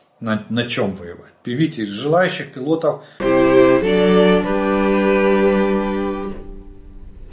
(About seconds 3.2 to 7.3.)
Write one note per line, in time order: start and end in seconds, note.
3.20 3.81 C3
3.20 3.83 E4
3.20 3.80 G4
3.20 3.82 C5
3.80 4.43 F#3
3.80 6.31 D4
3.80 4.42 A4
3.80 4.43 D5
4.43 6.31 G3
4.43 6.32 G4
4.43 6.29 B4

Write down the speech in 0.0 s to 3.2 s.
на, на чем воевать. Видите, желающих пилотов